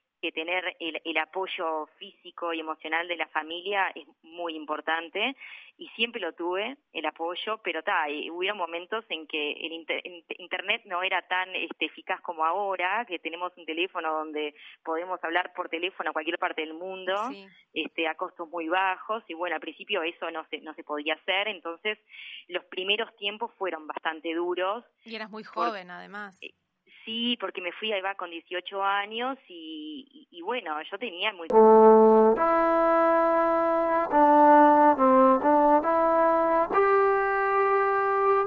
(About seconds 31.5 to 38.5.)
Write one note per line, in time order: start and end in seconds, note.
31.50 32.36 A3
32.36 34.10 E4
34.10 34.96 D4
34.96 35.40 C4
35.42 35.82 D4
35.82 36.69 E4
36.73 38.46 G4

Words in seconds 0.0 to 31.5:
que tener el, el, apoyo físico y emocional de la familia es muy importante y siempre lo tuve, el apoyo, pero ta, hubo momentos en que el Internet no era tan este, eficaz como ahora, que tenemos un teléfono donde podemos hablar por teléfono a cualquier parte del mundo, este, a costos muy bajos, y bueno, al principio eso no se, no se podía hacer, entonces los primeros tiempos fueron bastante duros. Y eras muy joven, además. Sí, porque me fui a va con 18 años y, y, bueno, yo tenía muy